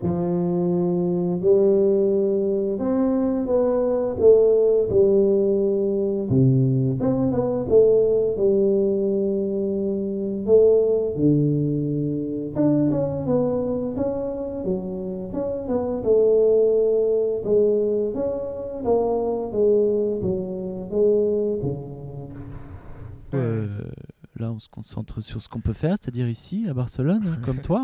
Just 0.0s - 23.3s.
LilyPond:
\new Staff \with { instrumentName = "tuba" } { \time 4/4 \tempo 4 = 86 f2 g2 | c'4 b4 a4 g4~ | g4 c4 c'8 b8 a4 | g2. a4 |
d2 d'8 cis'8 b4 | cis'4 fis4 cis'8 b8 a4~ | a4 gis4 cis'4 ais4 | gis4 fis4 gis4 cis4 | }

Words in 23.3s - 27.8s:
euh, là, on se concentre sur ce qu'on peut faire, c'est-à-dire ici, à Barcelone, comme toi